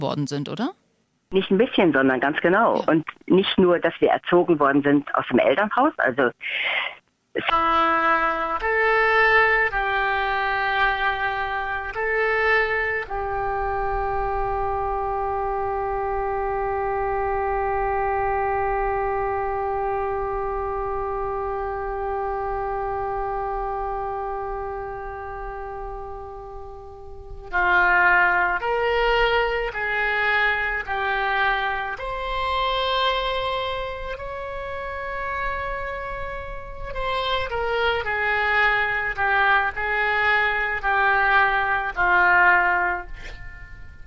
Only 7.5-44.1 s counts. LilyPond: \new Staff \with { instrumentName = "oboe" } { \time 4/4 \tempo 4 = 54 e'4 a'4 g'2 | a'4 g'2.~ | g'1~ | g'1~ |
g'2 f'4 ais'4 | gis'4 g'4 c''2 | cis''2~ cis''8 c''8 ais'8 gis'8~ | gis'8 g'8 gis'4 g'4 f'4 | }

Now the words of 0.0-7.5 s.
worden sind, oder? Nicht ein bisschen, sondern ganz genau. Und nicht nur, dass wir erzogen worden sind aus dem Elternhaus, also ist